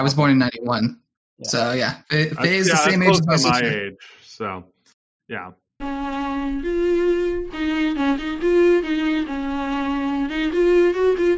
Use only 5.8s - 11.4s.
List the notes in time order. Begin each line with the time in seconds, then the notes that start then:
5.80 C#4
6.63 F4
7.53 D#4
7.95 C#4
8.18 D#4
8.41 F4
8.82 D#4
9.26 C#4
10.29 D#4
10.52 F4
10.94 F#4
11.17 F4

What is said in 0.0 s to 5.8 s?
i was born in 91 Yeah. so yeah faye, faye is yeah, the same age as my my age. So, yeah,